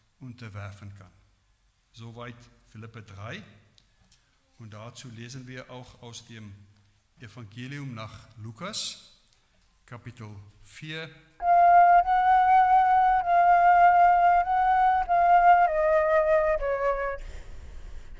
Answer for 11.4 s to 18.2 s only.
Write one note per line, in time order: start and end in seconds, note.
11.40 12.01 F5
12.01 13.21 F#5
13.21 14.43 F5
14.43 15.04 F#5
15.07 15.67 F5
15.67 16.58 D#5
16.59 17.20 C#5